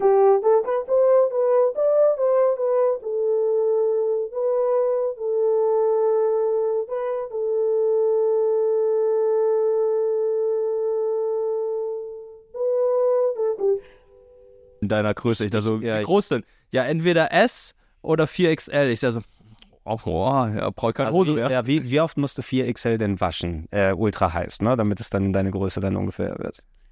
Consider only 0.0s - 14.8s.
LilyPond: \new Staff \with { instrumentName = "horn" } { \time 4/4 \tempo 4 = 139 g'4 a'8 b'8 c''4 b'4 | d''4 c''4 b'4 a'4~ | a'2 b'2 | a'1 |
b'4 a'2.~ | a'1~ | a'1~ | a'4 b'2 a'8 g'8 | }